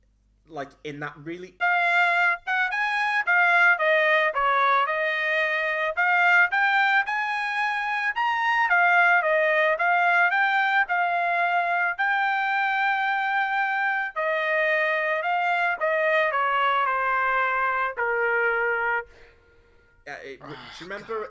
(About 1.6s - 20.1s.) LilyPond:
\new Staff \with { instrumentName = "trumpet" } { \time 4/4 \tempo 4 = 110 f''4. fis''8 gis''4 f''4 | dis''4 cis''4 dis''2 | f''4 g''4 gis''2 | ais''4 f''4 dis''4 f''4 |
g''4 f''2 g''4~ | g''2. dis''4~ | dis''4 f''4 dis''4 cis''4 | c''2 ais'2 | }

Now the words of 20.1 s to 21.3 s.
Uh, it- do you remember?